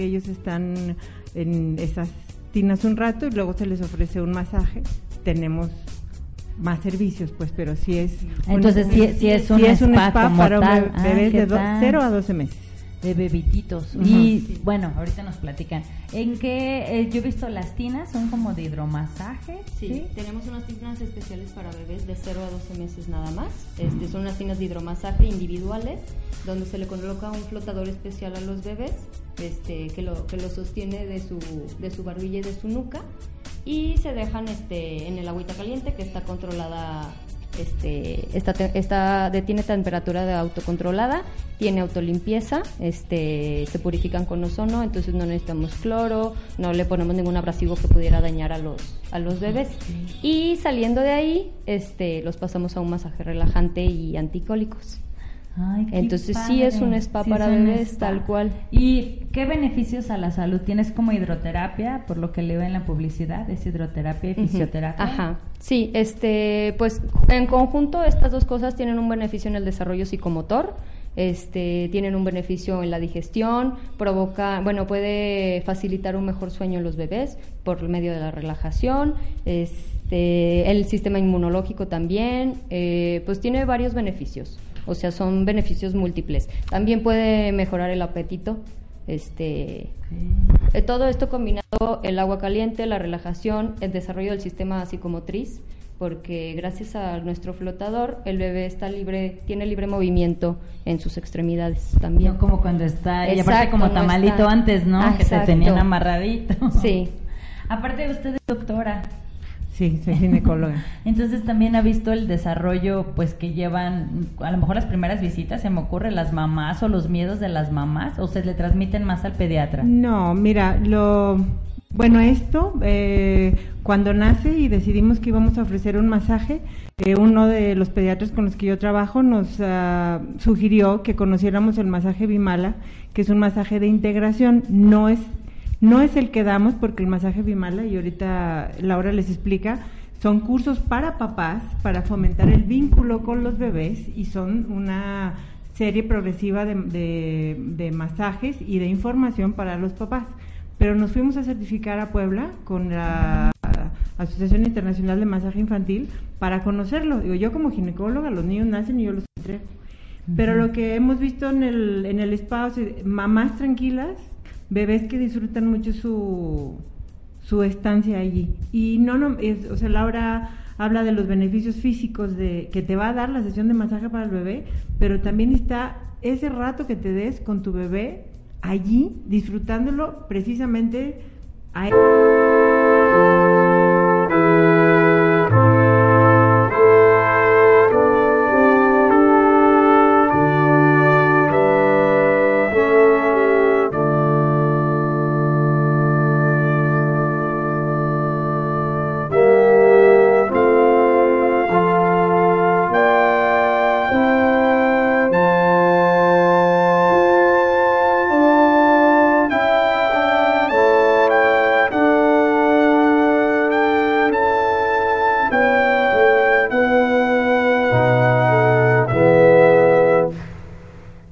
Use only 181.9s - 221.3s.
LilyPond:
<<
  \new Staff \with { instrumentName = "trumpet" } { \time 4/4 \tempo 4 = 50 a'2 b'4 a'4 | c''4 d''4 a'4 d''4 | e''2 d''2~ | d''2~ d''8 e''4 f''8~ |
f''4. g''2 a''8~ | a''2. g''4 | a''8 g''8 fis''4. g''8 a''4 | g''4 fis''2 e''4 | }
  \new Staff \with { instrumentName = "horn" } { \time 4/4 e'4 a'4 gis'4 e'4 | a'4. g'4. fis'4 | b'4 a'8 g'8 f'2~ | f'2~ f'8 g'4 f'8~ |
f'8 a'4 d''4 c''4.~ | c''2 d''4 e''4 | cis''4 a'2. | cis''4 b'4. a'8 gis'4 | }
  \new Staff \with { instrumentName = "trombone" } { \time 4/4 c'2 e'4 c'4 | e'4 d'2.~ | d'4 cis'4 a2~ | a2~ a8 ais4 c'8~ |
c'8 f'2 e'4 f'8~ | f'2. e'8 d'8 | e'4 d'2 e'4~ | e'2 dis'4 b4 | }
  \new Staff \with { instrumentName = "tuba" } { \time 4/4 a4 f4 e4 a,4 | a4 b8 c'8 d'4 d4 | g4 a4 d2~ | d2~ d8 g4 a8~ |
a8 f4 ais4 c'4 f8~ | f4 f'4 d'4 cis'4 | a4 d'2 cis'4 | b8 a8 b4 b,4 e4 | }
>>